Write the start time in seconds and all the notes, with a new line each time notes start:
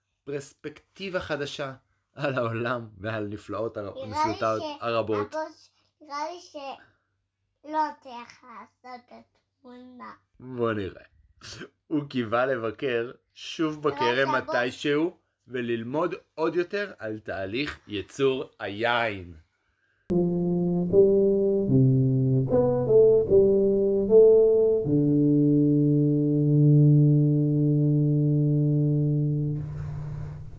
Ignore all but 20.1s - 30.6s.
20.10 F3
20.91 G3
21.68 C3
22.50 B3
22.86 A3
23.29 G3
24.08 A3
24.84 D3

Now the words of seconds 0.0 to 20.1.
פרספקטיבה חדשה על העולם ועל נפלאות נפלאותיו הרבות. נראה לי שלא צריך לעשות את התמונה. בוא נראה. הוא קיווה לבקר שוב בכרם. מתישהו וללמוד עוד יותר על תהליך ייצור היין.